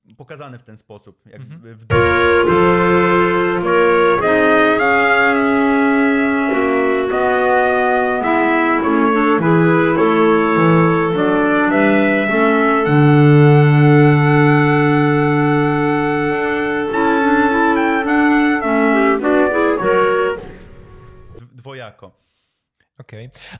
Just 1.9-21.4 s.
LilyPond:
<<
  \new Staff \with { instrumentName = "trumpet" } { \time 4/4 \tempo 4 = 104 cis''4 c''2 cis''4 | dis''4 f''4 e''2~ | e''4 dis''2 e''4 | cis''4 b'4 cis''2 |
d''4 e''2 fis''4~ | fis''1~ | fis''2 a''4. g''8 | fis''4 e''4 d''4 cis''4 | }
  \new Staff \with { instrumentName = "clarinet" } { \time 4/4 ais'4 a'2 ais'4 | gis'1 | fis'2. e'4~ | e'8 a'8 gis'4 a'2~ |
a'4 b'4 a'2~ | a'1~ | a'1~ | a'4. g'8 fis'8 gis'8 ais'4 | }
  \new Staff \with { instrumentName = "clarinet" } { \time 4/4 f'1 | dis'4 cis'2.~ | cis'4 b2. | cis'8 d'8 e'2. |
d'2 cis'4 d'4~ | d'1~ | d'2 e'8 d'8 e'4 | d'4 cis'4 d'8 e'8 fis'4 | }
  \new Staff \with { instrumentName = "double bass" } { \time 4/4 ais4 f2 ais4 | c'4 cis'2. | ais4 b2 gis4 | a4 e4 a4 e4 |
fis4 g4 a4 d4~ | d1~ | d4 d'4 cis'2 | d'4 a4 b4 fis4 | }
>>